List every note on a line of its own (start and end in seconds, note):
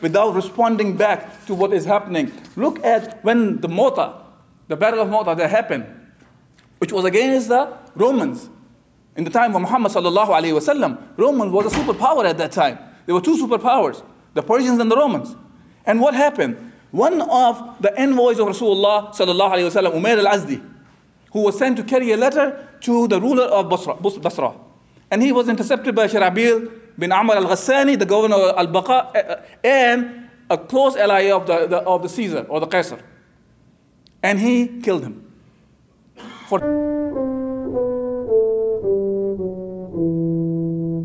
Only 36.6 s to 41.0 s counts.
36.60 37.14 D4
37.14 37.69 C4
37.72 38.26 B3
38.26 38.82 A3
38.82 39.37 G3
39.37 39.92 F#3
39.93 41.04 E3